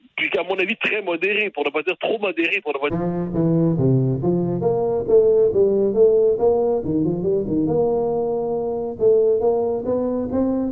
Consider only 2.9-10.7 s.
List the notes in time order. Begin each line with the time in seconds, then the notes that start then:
2.90 F3
3.33 E3
3.77 C3
4.22 F3
4.61 A#3
5.08 A3
5.53 G3
5.94 A3
6.38 A#3
6.84 D#3
7.04 F3
7.23 G3
7.47 D#3
7.66 A#3
8.99 A3
9.40 A#3
9.85 B3
10.31 C4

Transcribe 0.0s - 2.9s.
puis à mon avis très modérées, pour ne pas dire trop modérées, pour ne pas